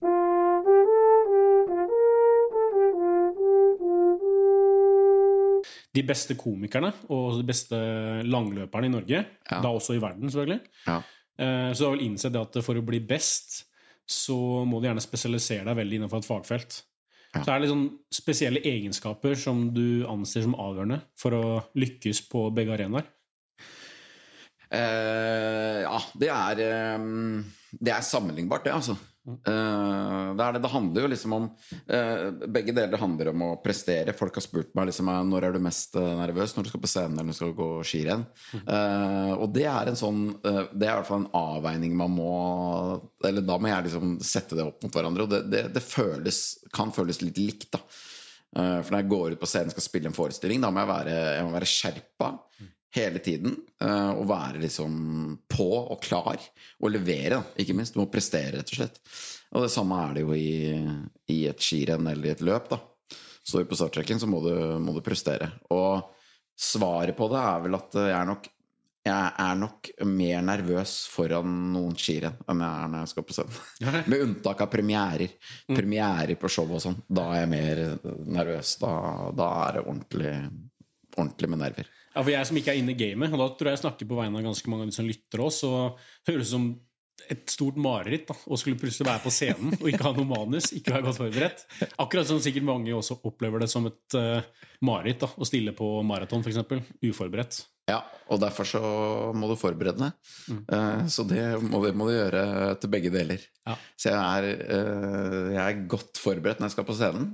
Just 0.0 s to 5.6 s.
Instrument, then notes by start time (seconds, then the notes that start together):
horn
0.02 F4
0.64 G4
0.84 A4
1.25 G4
1.67 F4
1.88 A#4
2.51 A4
2.71 G4
2.92 F4
3.35 G4
3.79 F4
4.18 G4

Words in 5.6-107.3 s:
de beste komikerne og de beste langløperne i Norge. Ja. Da også i verden, selvfølgelig. Ja. Eh, Så du har vel innsett det at for å bli best, så må du gjerne spesialisere deg veldig innenfor et fagfelt. Ja. Så er det liksom spesielle egenskaper som du anser som avgjørende for å lykkes på begge arenaer. Eh, ja, det er um, Det er sammenlignbart, det, altså. Uh, det det. Det handler jo liksom om uh, Begge deler handler om å prestere. Folk har spurt meg liksom når er du mest nervøs, når du skal på scenen eller når du skal gå skirenn. Og det er en sånn Det er i hvert fall en avveining man må Eller da må jeg liksom sette det opp mot hverandre, og det, det føles, kan føles litt likt, da. Eh, For når jeg går ut på scenen og skal spille en forestilling, da må jeg være, jeg må være skjerpa hele tiden. eh, Og være liksom på og klar. Og levere, ikke minst. Du må prestere, rett og slett. Og det samme er det jo i, i et skirenn eller i et løp, da. Står du på starttrekken, så må du, må du prestere. Og svaret på det er vel at jeg er nok jeg er nok mer nervøs foran noen skirenn enn jeg er når jeg skal på scenen. Med unntak av premierer. Premierer på show og sånn. Da er jeg mer nervøs. Da, da er det ordentlig, ordentlig med nerver. Ja, for jeg som ikke er inne i gamet, og da tror jeg jeg snakker på vegne av ganske mange av de som lytter oss, så høres det som et stort mareritt da, å skulle plutselig være på scenen og ikke ha noe manus, ikke være godt forberedt. Akkurat som sikkert mange også opplever det som et uh, mareritt å stille på maraton, f.eks. Uforberedt. Ja, og derfor så må du forberede deg. Eh, Så det må, du, må du gjøre til begge deler. Ja. Så jeg er, eh, jeg er godt forberedt når jeg skal på scenen,